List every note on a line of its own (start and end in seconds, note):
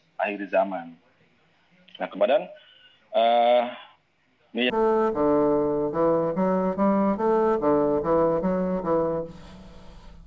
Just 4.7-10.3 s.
4.70 5.11 A3
5.13 5.92 D3
5.92 6.33 E3
6.35 6.76 F#3
6.76 7.17 G3
7.17 7.58 A3
7.60 8.01 D3
8.02 8.41 E3
8.41 8.82 F#3
8.83 9.24 E3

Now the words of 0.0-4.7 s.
akhir zaman. Nah kemudian uh, ini